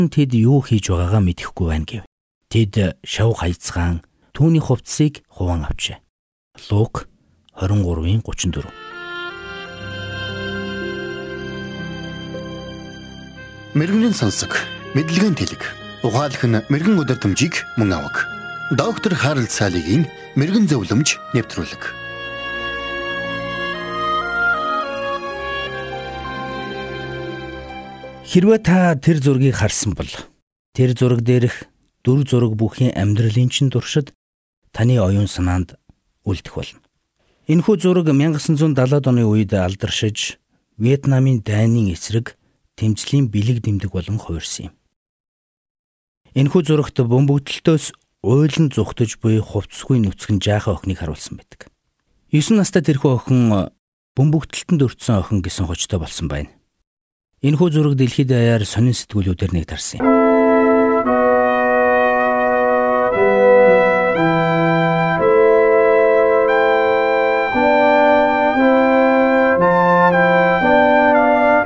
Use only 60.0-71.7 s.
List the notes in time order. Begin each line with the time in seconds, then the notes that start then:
60.00 C4 E4 A4 E5
61.03 B3 F#4 B4 D#5
63.11 G3 B3 E5
63.65 F#3
64.14 E3 E4 G5
65.17 A3 C5 E5
66.47 G5
67.52 B3 D4 D5
68.54 C4 E4 C5
69.56 F3 F4 A5
70.11 E4 G5
70.60 B3 D4 D5
71.14 F5